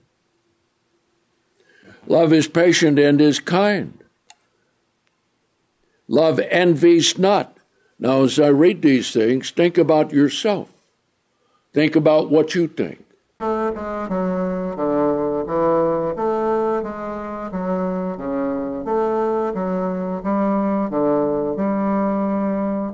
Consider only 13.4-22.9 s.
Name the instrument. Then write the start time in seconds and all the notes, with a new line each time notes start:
bassoon
13.40 A3
13.75 G#3
14.08 F#3
14.76 D3
15.46 E3
16.16 A3
16.82 G#3
17.51 F#3
18.17 C#3
18.85 A3
19.54 F#3
20.23 G3
20.90 D3
21.56 G3